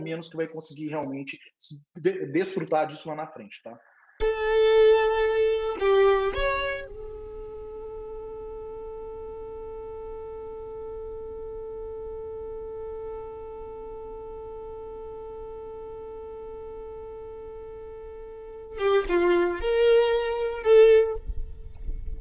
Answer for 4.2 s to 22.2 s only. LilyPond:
\new Staff \with { instrumentName = "violin" } { \time 4/4 \tempo 4 = 113 a'2. g'4 | cis''4 a'2.~ | a'1~ | a'1~ |
a'1~ | a'1~ | a'2.~ a'8 g'8 | f'4 ais'2 a'4 | }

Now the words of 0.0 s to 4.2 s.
menos que vai conseguir realmente desfrutar disso lá na frente, tá?